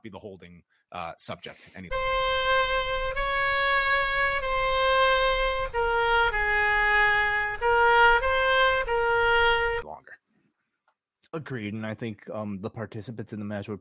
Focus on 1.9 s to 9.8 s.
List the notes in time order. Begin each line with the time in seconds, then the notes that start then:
1.90 C5
3.15 C#5
4.41 C5
5.73 A#4
6.31 G#4
7.61 A#4
8.21 C5
8.86 A#4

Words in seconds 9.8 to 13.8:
longer Agreed, and I think um, the participants in the match would